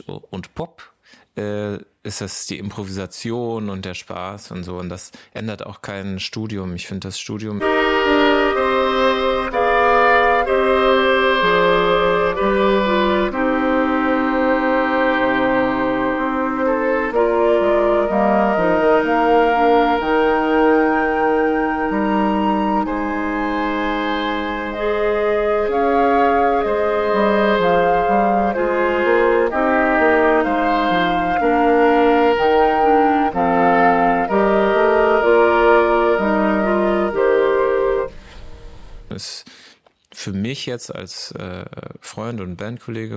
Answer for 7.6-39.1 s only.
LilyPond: <<
  \new Staff \with { instrumentName = "flute" } { \time 4/4 \tempo 4 = 63 dis''2 f''4 dis''8 d''8~ | d''2 c''2~ | c''2 d''4 dis''4 | f''4 g''2 ais''4 |
gis''2 dis''4 f''4 | dis''4 f''4 c''4 dis''4 | f''2 g''4 f''4 | dis''4 d''4 dis''4 c''4 | }
  \new Staff \with { instrumentName = "oboe" } { \time 4/4 ais'4 c''4 d''4 c''4~ | c''4 b'4 g'2~ | g'4. a'8 ais'2~ | ais'1 |
c''2. cis''4 | c''2 gis'4 g'4 | c''4 ais'2 a'4 | ais'1 | }
  \new Staff \with { instrumentName = "clarinet" } { \time 4/4 g'2 gis'4 g'4 | gis'4 g'8 f'8 dis'2~ | dis'2 f'4 ais8 dis'8~ | dis'8 d'8 dis'2.~ |
dis'2 gis'2~ | gis'2 f'4 dis'4~ | dis'4 d'4 dis'8 d'8 c'4 | g'4 f'4 dis'8 f'8 g'4 | }
  \new Staff \with { instrumentName = "bassoon" } { \time 4/4 dis'8 d'8 c'4 b4 c'4 | f4 g4 c'2 | c4 c'4 ais8 gis8 g8 f16 dis16 | ais4 dis2 g4 |
gis2. cis'4 | gis8 g8 f8 g8 gis8 ais8 c'8 ais8 | gis8 f8 ais4 dis4 f4 | g8 a8 ais4 g4 dis4 | }
>>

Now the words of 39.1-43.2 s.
ist für mich jetzt als äh, Freund und Bandkollege